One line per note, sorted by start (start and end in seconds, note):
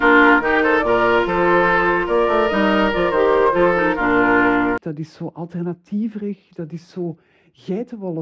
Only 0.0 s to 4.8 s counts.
0.00 0.40 A#3
0.00 0.41 D4
0.00 0.41 F4
0.00 0.60 A#4
0.40 0.81 D#3
0.40 0.82 D#4
0.40 0.63 G4
0.62 0.84 A4
0.62 0.79 C5
0.79 1.24 A#2
0.79 2.49 F4
0.79 1.21 D5
0.86 1.27 A#4
1.26 2.07 F3
1.26 2.06 A4
1.26 2.08 C5
2.06 2.28 A#3
2.06 3.52 A#4
2.06 2.48 D5
2.28 2.49 A3
2.48 2.93 G3
2.48 2.91 D#4
2.48 2.90 D#5
2.92 3.11 F3
2.92 3.13 F4
2.92 3.10 D5
3.10 3.53 D#3
3.10 3.51 G4
3.10 3.73 C5
3.51 3.96 F3
3.51 3.72 F4
3.51 3.95 A4
3.75 3.96 D#4
3.75 4.78 A#4
3.95 4.78 A#2
3.95 4.78 D4
3.95 4.78 F4